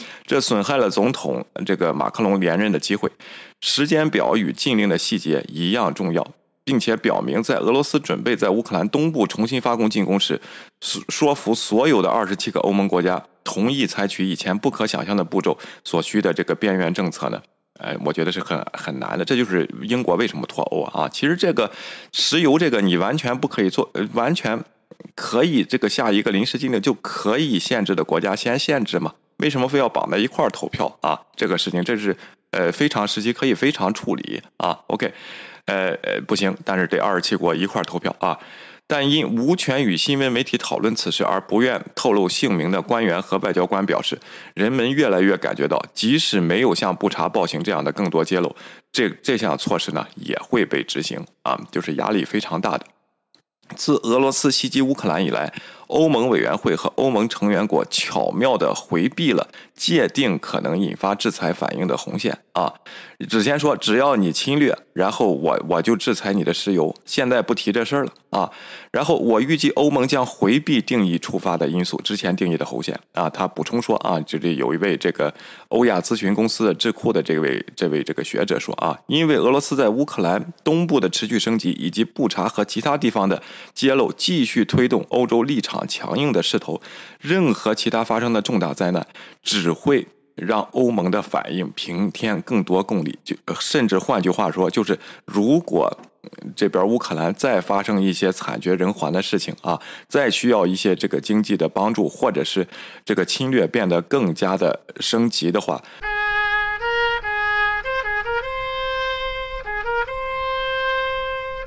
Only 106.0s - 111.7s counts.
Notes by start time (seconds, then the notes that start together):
106.01 G#4
106.79 A#4
107.23 G#4
107.84 C5
108.03 G#4
108.24 A#4
108.42 C5
109.64 G#4
109.84 A#4
110.06 C5